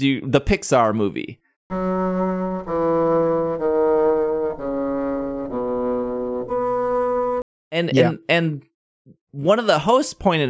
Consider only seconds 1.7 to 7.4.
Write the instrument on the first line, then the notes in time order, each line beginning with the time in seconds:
bassoon
1.70 F#3
2.65 E3
3.58 D#3
4.57 C#3
5.48 B2
6.47 B3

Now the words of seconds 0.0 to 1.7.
you, the Pixar movie,